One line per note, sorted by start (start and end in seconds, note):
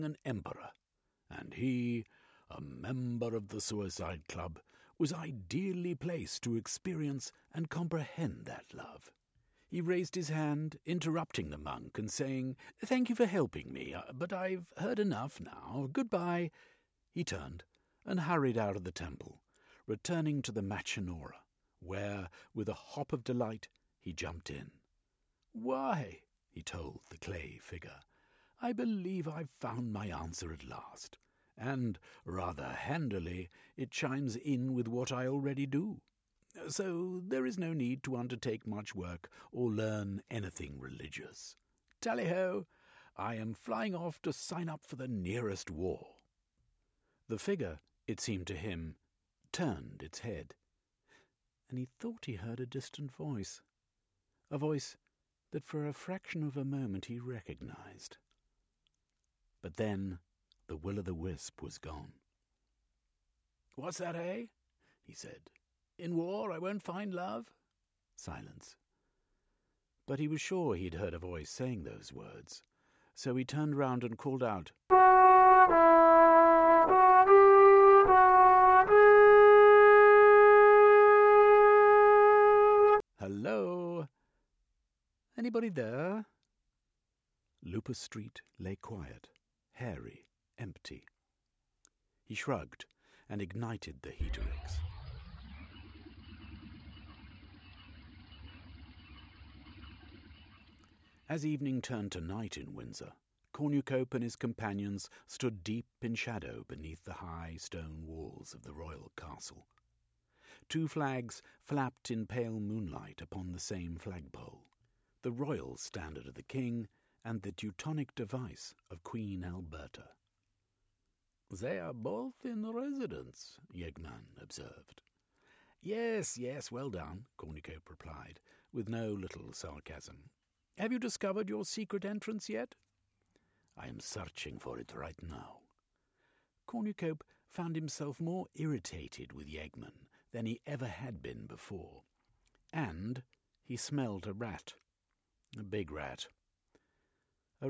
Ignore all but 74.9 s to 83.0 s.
74.90 75.69 F#4
75.69 76.87 E4
76.89 77.26 F#4
77.26 78.05 G4
78.07 78.86 F#4
78.87 83.00 G#4